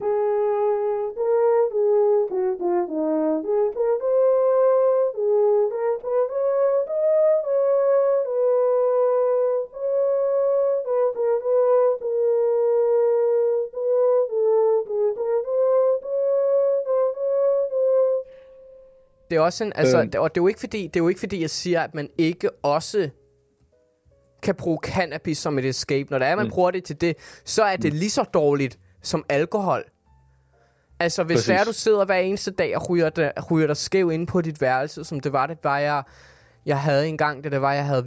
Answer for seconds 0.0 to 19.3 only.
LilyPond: \new Staff \with { instrumentName = "horn" } { \time 4/4 \tempo 4 = 105 gis'2 ais'4 gis'4 | fis'8 f'8 dis'4 gis'8 ais'8 c''4~ | c''4 gis'4 ais'8 b'8 cis''4 | dis''4 cis''4. b'4.~ |
b'4 cis''2 b'8 ais'8 | b'4 ais'2. | b'4 a'4 gis'8 ais'8 c''4 | cis''4. c''8 cis''4 c''4 | }